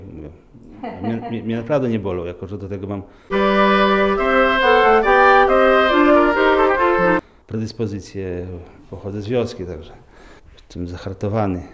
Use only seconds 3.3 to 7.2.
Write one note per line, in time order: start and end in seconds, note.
3.30 4.18 G3
3.30 4.58 G4
3.30 4.18 B4
3.30 4.16 D5
4.16 4.60 C4
4.16 5.02 C5
4.16 4.59 E5
4.60 4.82 B3
4.60 5.03 A4
4.60 5.03 F#5
4.83 5.04 A3
5.02 5.47 B3
5.02 5.88 G4
5.02 5.45 D5
5.02 5.48 G5
5.47 5.91 C4
5.47 6.13 C5
5.47 5.89 D#5
5.88 6.35 D4
5.88 6.32 F4
5.88 6.32 D5
6.14 6.57 A#4
6.33 6.75 D#4
6.33 6.76 G4
6.33 7.19 C5
6.57 6.67 A4
6.67 6.78 G4
6.75 6.97 F4
6.75 6.98 F4
6.75 7.19 A4
6.98 7.19 F3
6.98 7.19 D#4